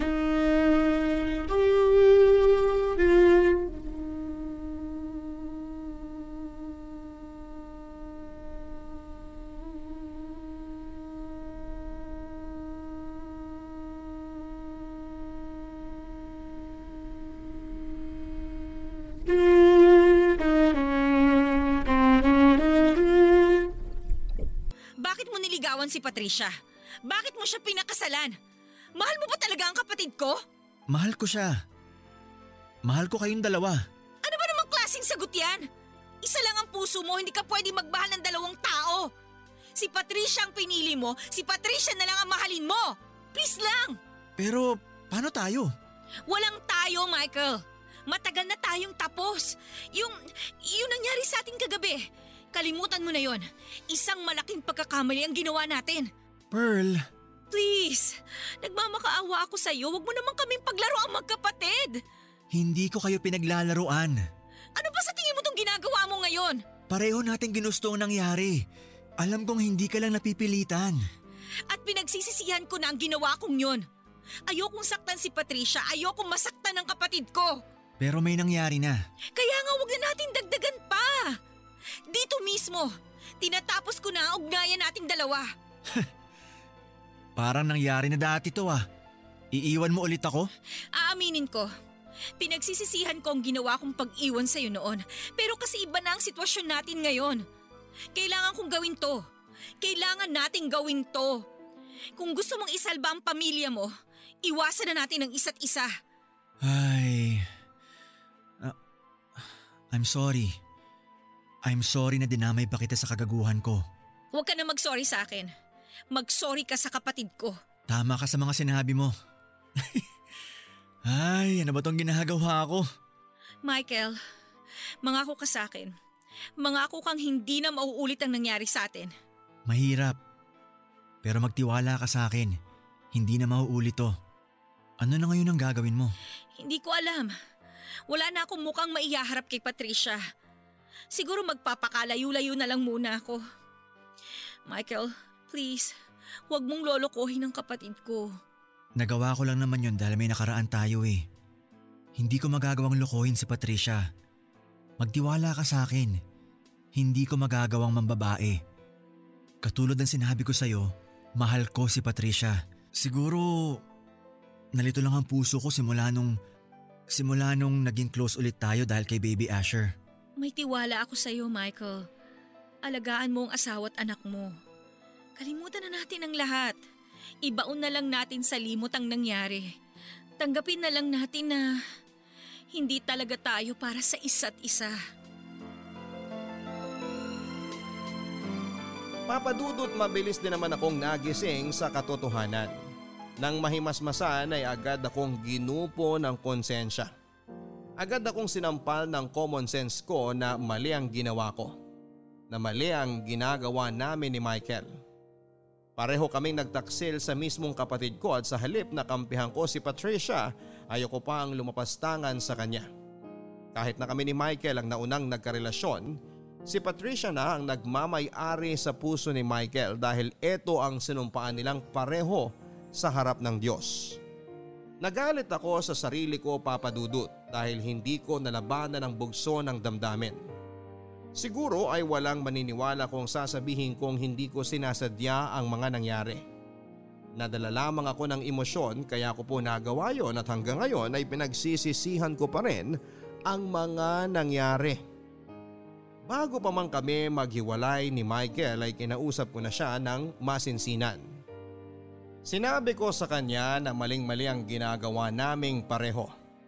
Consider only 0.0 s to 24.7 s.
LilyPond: \new Staff \with { instrumentName = "viola" } { \time 4/4 \tempo 4 = 81 dis'2 g'2 | f'4 dis'2.~ | dis'1~ | dis'1~ |
dis'1~ | dis'1~ | dis'2 f'4. dis'8 | cis'4. c'8 cis'8 dis'8 f'4 | }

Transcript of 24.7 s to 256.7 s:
bakit mo niligawan si Patricia? Bakit mo siya pinakasalan? Mahal mo ba talaga ang kapatid ko? Mahal ko siya. Mahal ko kayong dalawa. Ano ba namang klaseng sagot yan? Isa lang ang puso mo, hindi ka pwede magmahal ng dalawang tao. Si Patricia ang pinili mo, si Patricia na lang ang mahalin mo. Please lang! Pero Paano tayo? Walang tayo, Michael. Matagal na tayong tapos. Yung, yung nangyari sa ating kagabi. Kalimutan mo na yon. Isang malaking pagkakamali ang ginawa natin. Pearl. Please, nagmamakaawa ako sa iyo. Huwag mo naman kaming paglaro ang magkapatid. Hindi ko kayo pinaglalaroan. Ano ba sa tingin mo tong ginagawa mo ngayon? Pareho natin ginusto ang nangyari. Alam kong hindi ka lang napipilitan. At pinagsisisihan ko na ang ginawa kong yon. Ayokong saktan si Patricia, ayokong masaktan ng kapatid ko. Pero may nangyari na. Kaya nga wag na natin dagdagan pa. Dito mismo, tinatapos ko na ang ugnayan nating dalawa. Parang nangyari na dati to ah. Iiwan mo ulit ako? Aaminin ko. Pinagsisisihan ko ang ginawa kong pag-iwan sa'yo noon. Pero kasi iba na ang sitwasyon natin ngayon. Kailangan kong gawin to. Kailangan nating gawin to. Kung gusto mong isalba ang pamilya mo, iwasan na natin ang isa't isa. Ay... I'm sorry. I'm sorry na dinamay pa kita sa kagaguhan ko. Huwag ka na mag-sorry sa akin. Mag-sorry ka sa kapatid ko. Tama ka sa mga sinabi mo. Ay, ano ba tong ginagawa ko? Michael, mangako ka sa akin. Mangako kang hindi na mauulit ang nangyari sa atin. Mahirap. Pero magtiwala ka sa akin. Hindi na mauulit to. Ano na ngayon ang gagawin mo? Hindi ko alam. Wala na akong mukhang maiyaharap kay Patricia. Siguro magpapakalayo-layo na lang muna ako. Michael, please, huwag mong lolokohin ang kapatid ko. Nagawa ko lang naman yun dahil may nakaraan tayo eh. Hindi ko magagawang lokohin si Patricia. Magtiwala ka sa akin. Hindi ko magagawang mambabae. Katulad ng sinabi ko sa'yo, Mahal ko si Patricia. Siguro nalito lang ang puso ko simula nung simula nung naging close ulit tayo dahil kay baby Asher. May tiwala ako sa iyo, Michael. Alagaan mo ang asawa at anak mo. Kalimutan na natin ang lahat. Ibaon na lang natin sa limot ang nangyari. Tanggapin na lang natin na hindi talaga tayo para sa isa't isa. Papadudot mabilis din naman akong nagising sa katotohanan. Nang mahimasmasan ay agad akong ginupo ng konsensya. Agad akong sinampal ng common sense ko na mali ang ginawa ko. Na mali ang ginagawa namin ni Michael. Pareho kaming nagtaksil sa mismong kapatid ko at sa halip na kampihan ko si Patricia ayoko pa ang lumapastangan sa kanya. Kahit na kami ni Michael ang naunang nagkarelasyon, Si Patricia na ang nagmamay-ari sa puso ni Michael dahil ito ang sinumpaan nilang pareho sa harap ng Diyos. Nagalit ako sa sarili ko papadudot dahil hindi ko nalabanan ang bugso ng damdamin. Siguro ay walang maniniwala kung sasabihin kong hindi ko sinasadya ang mga nangyari. Nadala lamang ako ng emosyon kaya ko po nagawa yon at hanggang ngayon ay pinagsisisihan ko pa rin ang mga nangyari. Bago pa man kami maghiwalay ni Michael ay kinausap ko na siya ng masinsinan. Sinabi ko sa kanya na maling-mali ang ginagawa naming pareho.